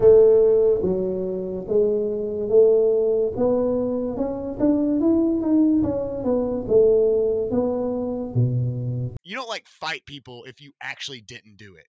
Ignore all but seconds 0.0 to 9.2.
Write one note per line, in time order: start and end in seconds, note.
0.00 0.81 A3
0.82 1.65 F#3
1.67 2.48 G#3
2.48 3.32 A3
3.36 4.16 B3
4.16 4.58 C#4
4.59 5.00 D4
5.00 5.41 E4
5.41 5.82 D#4
5.83 6.23 C#4
6.23 6.65 B3
6.67 7.50 A3
7.50 8.34 B3
8.34 9.17 B2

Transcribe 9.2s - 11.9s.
You don't like fight people if you actually didn't do it.